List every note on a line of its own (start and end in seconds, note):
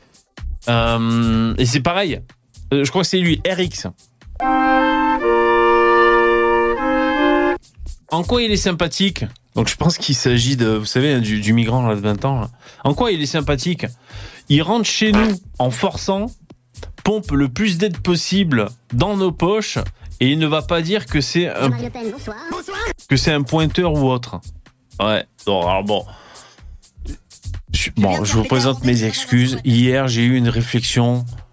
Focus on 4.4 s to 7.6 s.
4.40 5.20 C4
4.40 5.19 D#4
4.40 5.18 C5
4.40 4.79 G5
4.79 5.18 A5
5.18 6.77 A#3
5.18 6.76 F4
5.18 6.75 D5
5.18 6.76 A#5
6.75 7.14 C4
6.75 7.16 D#4
6.75 7.54 C5
6.75 7.55 G#5
7.14 7.53 D4
7.14 7.56 F4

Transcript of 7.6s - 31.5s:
en quoi il est sympathique? Donc je pense qu'il s'agit de vous savez hein, du, du migrant là, de 20 ans là. en quoi il est sympathique? Il rentre chez nous en forçant pompe le plus d'aide possible dans nos poches et il ne va pas dire que c'est un que c'est un pointeur ou autre. Ouais. Bon, alors bon. Je, bon, je vous présente mes excuses. Hier, j'ai eu une réflexion